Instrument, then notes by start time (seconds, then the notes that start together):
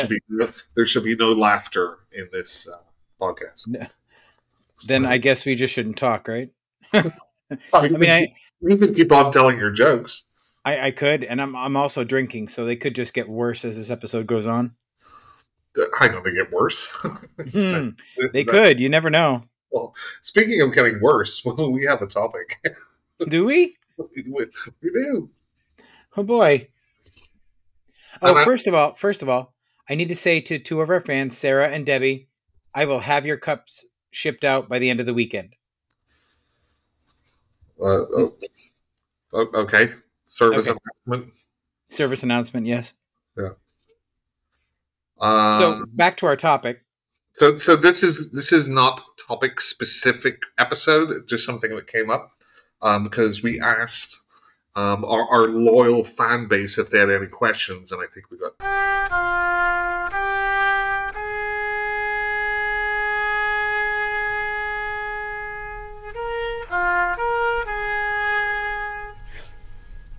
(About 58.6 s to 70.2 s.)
oboe
58.60 G4
59.10 F4
60.11 G4
61.14 G#4
66.14 A#4
66.69 F4
67.17 A#4
67.65 G#4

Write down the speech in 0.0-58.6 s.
should be no, there should be no laughter in this uh, podcast. then I guess we just shouldn't talk, right? I I mean, I, you can keep on telling your jokes. I, I could, and I'm, I'm also drinking, so they could just get worse as this episode goes on. Uh, Hang on, they get worse. Is they that- could. You never know. Well, speaking of getting worse, well, we have a topic. Do we? we, do. Oh boy. Oh, first of all, first of all, I need to say to two of our fans, Sarah and Debbie, I will have your cups shipped out by the end of the weekend. Uh, oh, oh, okay. Service Okay. announcement. Service announcement, yes. Um, So back to our topic. So, so this is this is not topic specific episode. It's just something that came up um, because we asked um, our, our loyal fan base if they had any questions, and I think we got